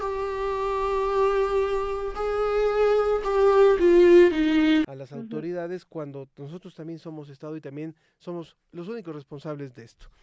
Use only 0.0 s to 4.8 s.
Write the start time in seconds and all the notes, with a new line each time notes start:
0.00 G4
2.15 G#4
3.23 G4
3.79 F4
4.31 D#4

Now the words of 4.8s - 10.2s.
a las autoridades cuando nosotros también somos Estado y también somos los únicos responsables de esto,